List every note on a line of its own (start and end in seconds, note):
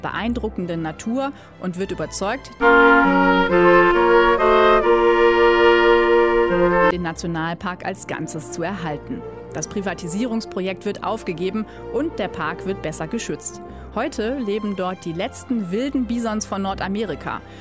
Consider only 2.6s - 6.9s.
2.60 3.03 A#3
2.60 3.48 C#4
2.60 3.06 F4
2.60 3.48 A#4
3.03 3.47 F#3
3.03 3.50 A#4
3.48 3.93 F3
3.48 4.37 F4
3.48 3.94 A4
3.48 3.92 C5
3.93 4.37 A#3
3.93 4.38 A#4
3.93 4.37 C#5
4.37 4.82 A3
4.37 4.81 F#4
4.37 4.82 C5
4.37 4.80 D#5
4.80 6.49 A#3
4.80 6.81 F4
4.80 6.70 A#4
4.80 6.47 D5
6.49 6.91 F3
6.49 6.91 C5
6.70 6.91 A4
6.81 6.91 D#4